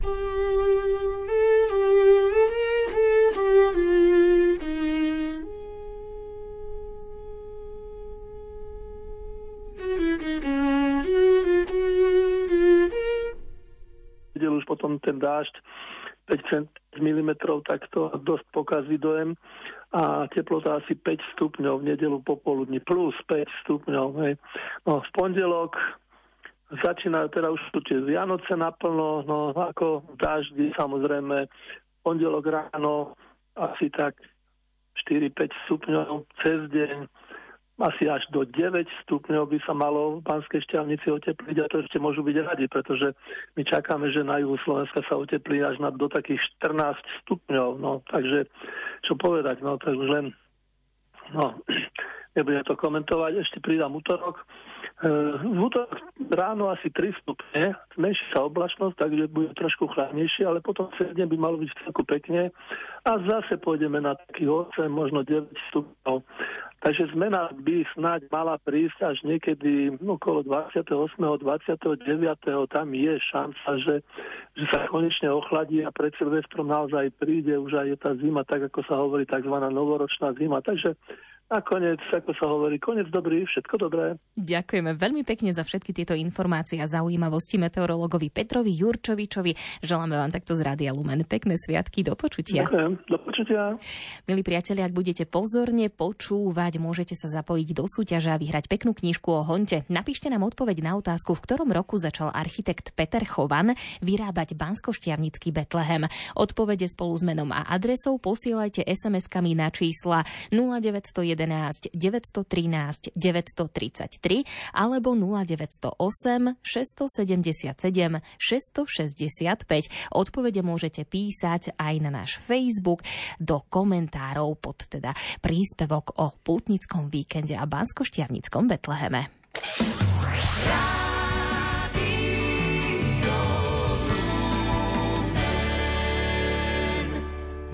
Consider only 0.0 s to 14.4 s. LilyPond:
\new Staff \with { instrumentName = "viola" } { \time 4/4 \tempo 4 = 144 g'2. a'4 | g'4. a'8 ais'4 a'4 | g'4 f'2 dis'4~ | dis'4 gis'2.~ |
gis'1~ | gis'2.~ gis'8 fis'8 | e'8 dis'8 cis'4. fis'4 f'8 | fis'2 f'4 ais'4 | }